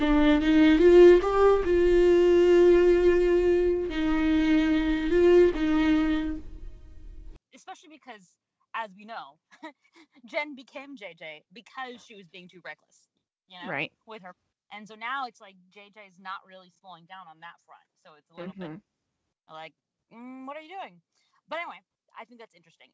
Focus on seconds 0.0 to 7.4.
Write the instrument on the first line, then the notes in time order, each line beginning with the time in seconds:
viola
0.00 D4
0.41 D#4
0.79 F4
1.22 G4
1.64 F4
3.89 D#4
5.10 F4
5.54 D#4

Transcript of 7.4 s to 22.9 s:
especially because, as we know, Jen became JJ because she was being too reckless, you know, Right. with her. And so now it's like JJ is not really slowing down on that front. So it's a little bit Mhm. like, mm, what are you doing? But anyway, I think that's interesting.